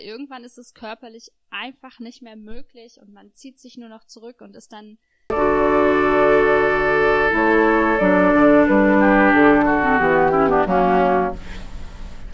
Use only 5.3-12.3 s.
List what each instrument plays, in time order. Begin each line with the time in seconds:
5.30 bassoon D3, oboe A4, flute D5
5.36 clarinet F#4
7.29 bassoon A3, clarinet E4, flute C#5
7.98 bassoon F#3, clarinet D4, flute D5
8.33 bassoon D3
8.66 bassoon G3, flute B4
8.99 oboe G4
9.33 bassoon D3, flute A4
9.64 oboe F#4
9.82 clarinet C4
9.97 bassoon E3, clarinet B3, flute G4
10.31 clarinet C#4, oboe E4
10.48 clarinet B3, oboe D4
10.65 bassoon F#3, clarinet A#3, oboe C#4, flute F#4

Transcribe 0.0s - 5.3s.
irgendwann ist es körperlich einfach nicht mehr möglich und man zieht sich nur noch zurück und ist dann